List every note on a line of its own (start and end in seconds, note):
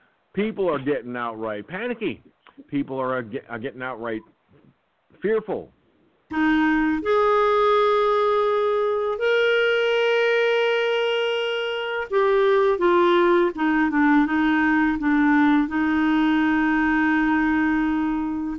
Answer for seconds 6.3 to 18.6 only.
6.31 7.02 D#4
7.02 9.18 G#4
9.18 12.07 A#4
12.10 12.78 G4
12.78 13.51 F4
13.55 13.90 D#4
13.90 14.26 D4
14.26 14.98 D#4
14.98 15.67 D4
15.67 18.57 D#4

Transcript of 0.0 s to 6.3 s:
people are getting outright panicky people are, are getting outright fearful,